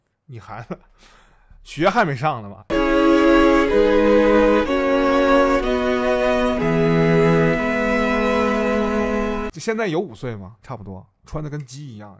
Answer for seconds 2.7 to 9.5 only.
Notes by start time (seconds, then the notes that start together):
2.70 C#4 E4 G#4 C#5
3.69 G#3 D#4 B4
4.64 A#3 C#4 F#4 C#5
5.59 B3 D#5
6.57 E3 G#4 E5
7.57 G#3 B4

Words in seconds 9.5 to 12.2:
就现在有五岁吗？差不多，穿的跟鸡一样。